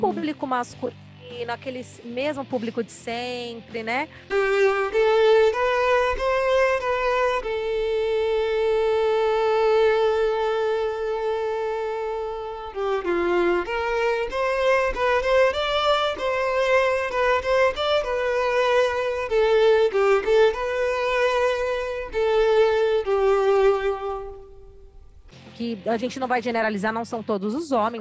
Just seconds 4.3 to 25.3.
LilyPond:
\new Staff \with { instrumentName = "violin" } { \time 4/4 \tempo 4 = 96 g'4 a'4 b'4 c''4 | b'4 a'2.~ | a'1~ | a'4. g'8 f'4 ais'4 |
c''4 b'8 c''8 d''4 c''4~ | c''8 b'8 c''8 d''8 b'2 | a'4 g'8 a'8 b'2~ | b'8 a'4. g'2 | }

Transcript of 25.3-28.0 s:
que a gente não vai generalizar, não são todos os homens.